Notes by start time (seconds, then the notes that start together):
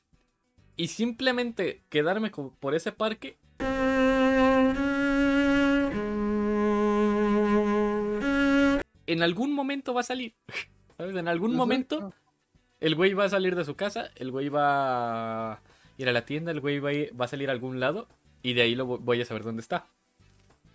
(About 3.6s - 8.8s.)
3.60 C4
4.75 C#4
5.92 G#3
8.21 C#4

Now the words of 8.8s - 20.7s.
en algún momento va a salir. ¿Sabes? En algún momento el güey va a salir de su casa, el güey va a ir a la tienda, el güey va a, ir- va a salir a algún lado y de ahí lo vo- voy a saber dónde está.